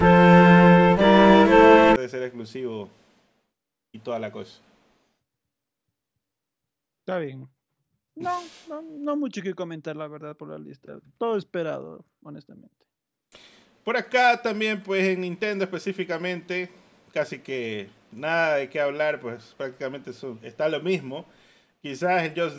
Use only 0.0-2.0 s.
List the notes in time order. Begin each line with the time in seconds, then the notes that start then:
0.00 F3 F4 A4 C5
0.96 G3 A#4 D5
1.02 E4
1.46 A3 A4 C5